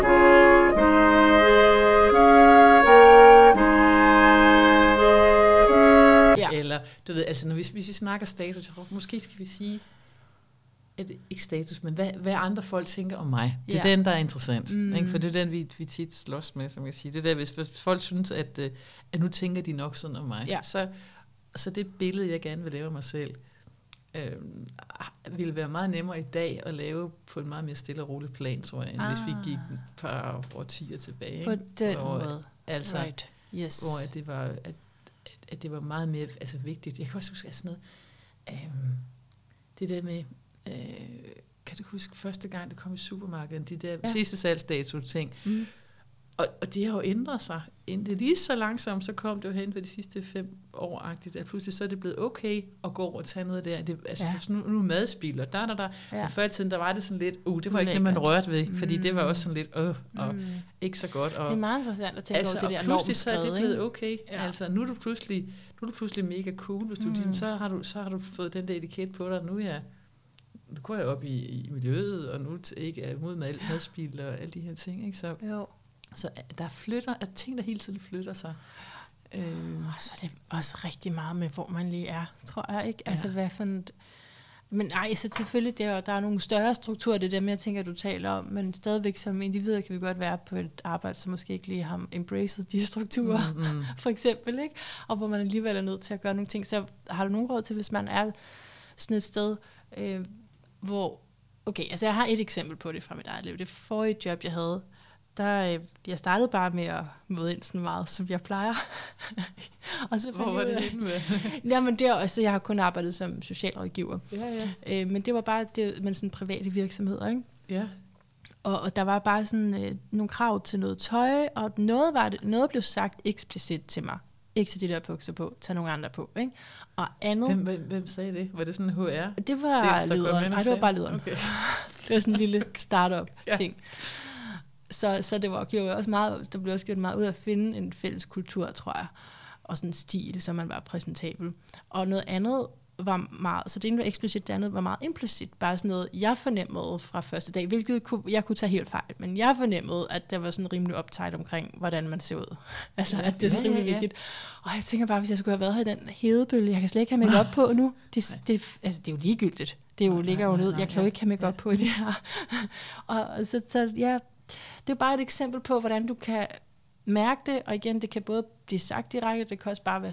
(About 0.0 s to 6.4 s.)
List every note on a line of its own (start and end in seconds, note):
0.00 0.71 C#3
0.00 0.75 F4
0.00 0.72 G#4
0.00 0.69 C#5
0.69 2.11 G#3
0.69 1.41 D#4
0.69 2.10 D#5
0.77 2.13 C5
1.41 2.82 G#4
2.11 2.81 C#4
2.11 3.54 C#5
2.11 2.83 F5
2.82 3.54 A#3
2.82 3.53 A#4
2.82 3.54 G5
3.53 5.65 G#3
3.53 4.95 D#4
3.53 5.66 C5
3.53 4.96 G#5
4.95 6.35 G#4
4.95 5.68 D#5
5.66 6.35 C#4
5.66 6.35 C#5
5.66 6.35 E5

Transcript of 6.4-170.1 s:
Ja. Eller, du ved, altså når vi, hvis vi snakker status, så måske skal vi sige, at, ikke status, men hvad, hvad andre folk tænker om mig. Det er Ja. den, der er interessant. Mm. Mm. Ikke? For det er den, vi, vi tit slås med, som jeg siger. Det der, hvis, folk synes, at, øh, at nu tænker de nok sådan om mig, Ja. så, så det billede, jeg gerne vil lave af mig selv, øh, ville være meget nemmere i dag at lave på en meget mere stille og rolig plan, tror jeg, end ah. hvis vi Ah. gik et par årtier tilbage. På den hvor, måde. Altså, right. Yes. hvor at det var, at, at, det var meget mere altså, vigtigt. Jeg kan også huske at sådan noget, øhm, det der med, øh, kan du huske første gang, det kom i supermarkedet, de der Ja. ja. sidste salgsdato ting, Mm. og, og det har jo ændret sig. Det lige så langsomt, så kom det jo hen for de sidste fem år at pludselig så er det blevet okay at gå over og tage noget der. Det, altså, Ja. ja. nu, nu er madspil, og der, der, der. Ja. Ja. Og før i tiden, der var det sådan lidt, uh, det var ikke det, man rørte ved, fordi det var Mm. også sådan lidt, øh, og Mm. ikke så godt. Og, Det er meget interessant at tænke altså, over det der og pludselig så er det blevet okay. Ja. Ja. Altså, nu er du pludselig, nu er du pludselig mega cool, hvis du Mm. mm. ligesom, så, har du, så har du fået den der etiket på dig, nu er jeg, nu går jeg op i, i miljøet, og nu er ikke er mod mad, madspil og alle de her ting. Ikke? Så, Jo. så der flytter, at ting, der hele tiden flytter sig. Øh, Og så er det også rigtig meget med, hvor man lige er, tror jeg, ikke? Altså, Ja. hvad for en... Men nej, så selvfølgelig, der, der er nogle større strukturer, det er dem, jeg tænker, du taler om, men stadigvæk som individer kan vi godt være på et arbejde, som måske ikke lige har embraced de strukturer, Mm, mm. for eksempel, ikke? Og hvor man alligevel er nødt til at gøre nogle ting. Så har du nogen råd til, hvis man er sådan et sted, øh, hvor... Okay, altså jeg har et eksempel på det fra mit eget liv. Det forrige job, jeg havde, der, øh, jeg startede bare med at møde ind sådan meget, som jeg plejer. og så Hvor var det henne med? Jamen det er, altså, jeg har kun arbejdet som socialrådgiver. ja, ja. Øh, men det var bare det, men sådan private virksomheder, ikke? ja. Og, og der var bare sådan øh, nogle krav til noget tøj, og noget, var det, noget blev sagt eksplicit til mig. Ikke til de der bukser på, tag nogle andre på. Ikke? Og andet, Hvem, hvem, hvem sagde det? Var det sådan HR? det var Det er, lederen. Nej, det var bare lederen. Okay. Det var sådan en lille startup-ting. Ja. Så, så det var gjorde også meget, der blev også gjort meget ud af at finde en fælles kultur, tror jeg, og sådan en stil, så man var præsentabel. Og noget andet var meget, så det ene var eksplicit, det andet var meget implicit, bare sådan noget, jeg fornemmede fra første dag, hvilket kunne, jeg kunne tage helt fejl, men jeg fornemmede, at der var sådan rimelig optaget omkring, hvordan man ser ud. Altså, Ja, at det er sådan ja, rimelig ja. vigtigt. Og jeg tænker bare, hvis jeg skulle have været her i den hedebølge, jeg kan slet ikke have make på nu. Det, det, altså, det er jo ligegyldigt. Det er jo, Nej, ligger jo ned. Jeg kan jo ikke have make ja. på i det her. og så, så ja, det er bare et eksempel på, hvordan du kan mærke det, og igen, det kan både blive sagt direkte, det kan også bare være